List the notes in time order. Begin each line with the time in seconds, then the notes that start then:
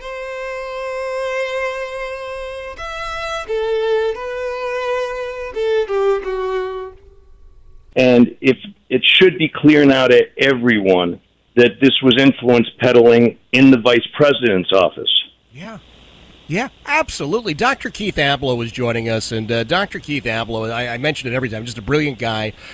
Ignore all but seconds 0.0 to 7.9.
0.00 C5
2.77 E5
3.47 A4
4.14 B4
5.54 A4
5.87 G4
6.24 F#4